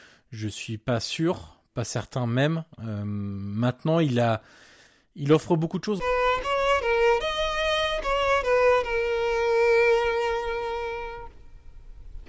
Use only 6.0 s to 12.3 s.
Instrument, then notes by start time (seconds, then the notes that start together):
violin
6.00 B4
6.43 C#5
6.81 A#4
7.20 D#5
8.03 C#5
8.43 B4
8.83 A#4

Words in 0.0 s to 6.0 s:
Je suis pas sûr pas certain même. Euh, maintenant, il a, il offre beaucoup de choses.